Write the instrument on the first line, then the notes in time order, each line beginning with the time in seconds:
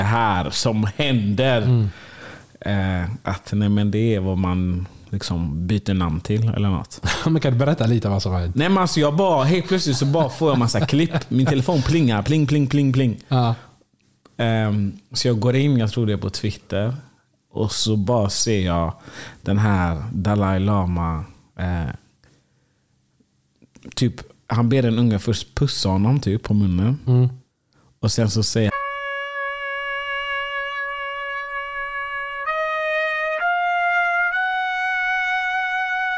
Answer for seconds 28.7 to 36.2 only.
trumpet
28.70 C#5
32.45 D#5
33.39 F5
34.32 F#5